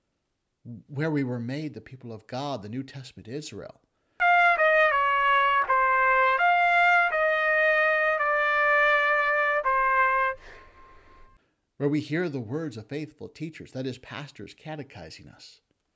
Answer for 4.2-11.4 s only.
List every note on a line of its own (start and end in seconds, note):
4.20 4.56 F5
4.57 4.91 D#5
4.91 5.63 C#5
5.68 6.38 C5
6.38 7.10 F5
7.11 8.18 D#5
8.18 9.63 D5
9.64 10.36 C5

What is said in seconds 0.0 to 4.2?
Where we were made the people of God, the New Testament Israel,